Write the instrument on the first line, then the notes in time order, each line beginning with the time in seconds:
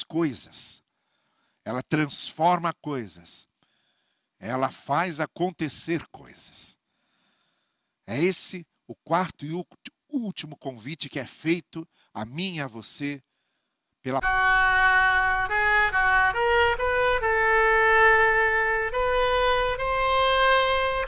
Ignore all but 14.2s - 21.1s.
oboe
14.21 F#4
15.49 G#4
15.92 F#4
16.33 A#4
16.78 B4
17.21 A4
18.92 B4
19.78 C5